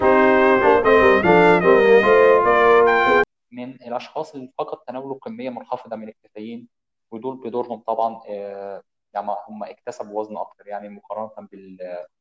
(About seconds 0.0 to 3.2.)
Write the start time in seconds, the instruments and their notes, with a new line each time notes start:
0.00 tuba C4, trombone D#4, horn G4, trumpet C5
0.61 tuba A#3, trombone D4
0.83 tuba A3, trombone C4, horn C5, trumpet D#5
1.00 tuba G3, horn A#4
1.23 tuba F3, trombone D4, horn A4, trumpet F5
1.60 tuba G3, trombone C4, horn A#4, trumpet D#5
1.83 trombone A#3
2.02 tuba A3, trombone F4, horn C5
2.43 tuba A#3, horn A#4, trumpet D5
2.86 trumpet G5
3.06 tuba B3, horn G#4